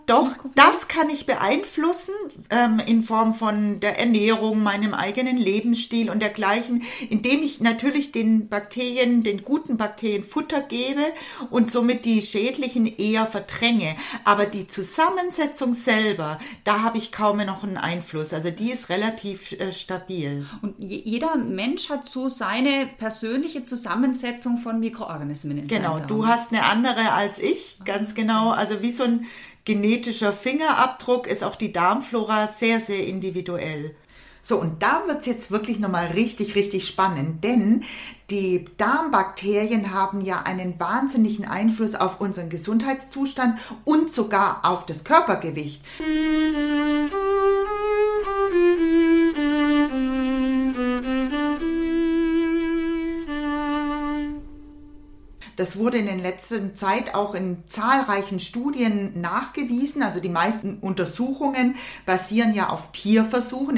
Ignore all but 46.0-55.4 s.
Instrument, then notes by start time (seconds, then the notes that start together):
viola
46.00 D#4
46.53 D4
47.11 G4
47.65 G#4
48.25 G4
48.51 F4
48.77 E4
49.35 D4
49.88 C4
50.74 B3
51.03 C4
51.30 D4
51.60 E4
53.26 D4